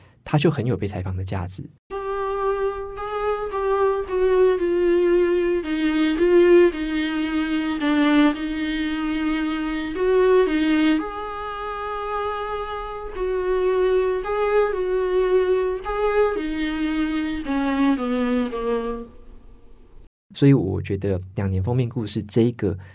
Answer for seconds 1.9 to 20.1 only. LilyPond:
\new Staff \with { instrumentName = "viola" } { \time 4/4 \tempo 4 = 112 g'2 gis'4 g'4 | fis'4 f'2 dis'4 | f'4 dis'2 d'4 | dis'2. fis'4 |
dis'4 gis'2.~ | gis'4 fis'2 gis'4 | fis'2 gis'4 dis'4~ | dis'4 cis'4 b4 ais4 | }